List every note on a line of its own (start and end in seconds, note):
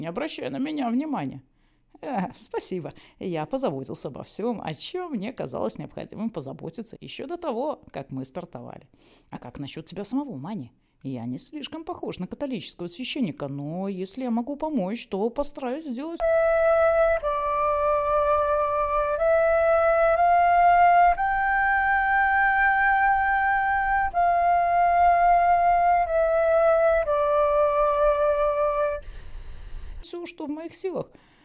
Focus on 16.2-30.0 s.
16.20 17.18 E5
17.21 19.18 D5
19.18 20.16 E5
20.16 21.14 F5
21.16 24.11 G5
24.12 26.06 F5
26.06 27.05 E5
27.05 29.01 D5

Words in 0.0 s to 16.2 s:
не обращай на меня внимания. Спасибо. Я позаботился обо всем, о чем мне казалось необходимым позаботиться еще до того, как мы стартовали. А как насчет тебя самого, Мани? Я не слишком похож на католического священника, но если я могу помочь, то постараюсь сделать